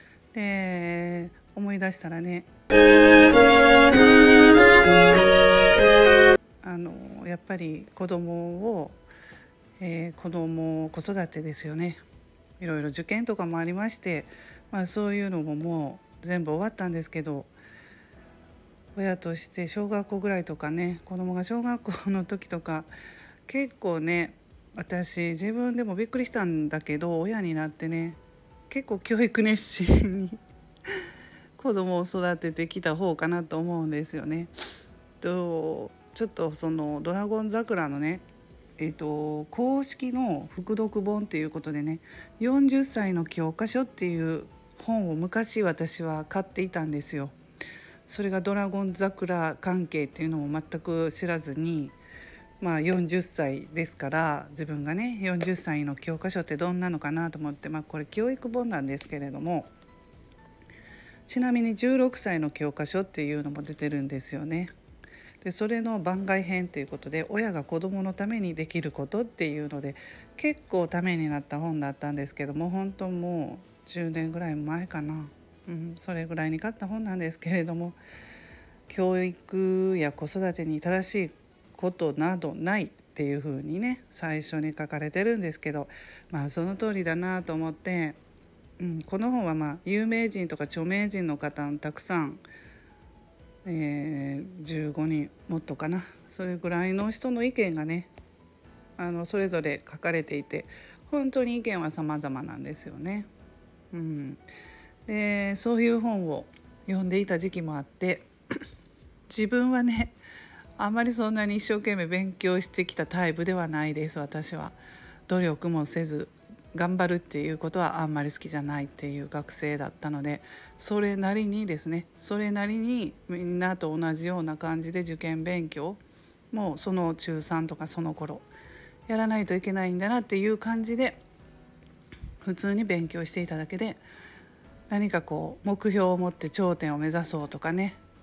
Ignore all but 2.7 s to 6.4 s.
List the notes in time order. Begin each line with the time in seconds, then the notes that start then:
2.70 G#3 D#4 C5 G#5
3.31 A#3 C#4 C#5 F5
3.91 C4 D#4 G#4 F#5
4.53 C#4 F4 F5
4.83 F3 G#4 C#5
5.13 F#3 A#4 D#5
5.76 G#3 G#4 C5
6.05 F#4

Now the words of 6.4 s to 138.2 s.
あのやっぱり子供を、えー、子供子育てですよねいろいろ受験とかもありまして、まあ、そういうのももう全部終わったんですけど親として小学校ぐらいとかね子供が小学校の時とか結構ね私自分でもびっくりしたんだけど親になってね結構教育熱心に子供を育ててきた方かなと思うんですよね。とちょっとその「ドラゴン桜」のねえーと、公式の副読本っていうことでね「40歳の教科書」っていう 本を昔私は買っていたんですよ。それが「ドラゴン桜」関係っていうのも全く知らずに まあ、40歳ですから自分がね40歳の教科書ってどんなのかなと思って、まあ、これ教育本なんですけれども ちなみに16歳の教科書っていうのも出てるんですよね。でそれの番外編ということで親が子どものためにできることっていうので 結構ためになった本だったんですけども本当もう10年ぐらい前かな、うん、それぐらいに買った本なんですけれども教育や子育てに正しいことなどないっていうふうにね最初に書かれてるんですけどまあその通りだなと思って、うん、この本はまあ有名人とか著名人の方たくさん、えー、15人もっとかなそれぐらいの人の意見がね あのそれぞれ書かれていて本当に意見は様々なんですよね。うん、でそういう本を読んでいた時期もあって自分はねあまりそんなに一生懸命勉強してきたタイプではないです私は。努力もせず頑張るっていうことはあんまり好きじゃないっていう学生だったのでそれなりにですねそれなりにみんなと同じような感じで受験勉強 もうその中3とかその頃 やらないといけないんだなっていう感じで普通に勉強していただけで何かこう目標を持って頂点を目指そうとかね